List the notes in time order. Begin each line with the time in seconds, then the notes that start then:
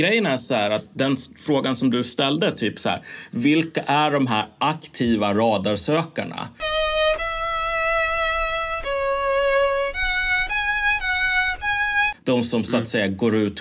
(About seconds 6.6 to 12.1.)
6.60 D#5
7.18 E5
8.83 C#5
9.93 F#5
10.49 G#5
11.00 F#5
11.60 G#5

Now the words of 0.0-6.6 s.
grejen är så här att den frågan som du ställde, typ så här, vilka är de här aktiva radarsökarna?